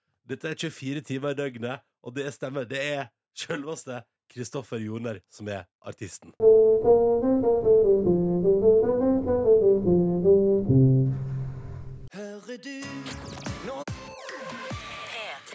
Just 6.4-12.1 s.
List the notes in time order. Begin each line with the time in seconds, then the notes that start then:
6.40 A3
6.83 A#3
7.21 C4
7.42 A#3
7.63 A3
7.83 G3
8.04 F3
8.43 G3
8.61 A3
8.82 B3
9.00 C4
9.26 B3
9.44 A3
9.60 G3
9.85 F3
10.23 G3
10.68 C3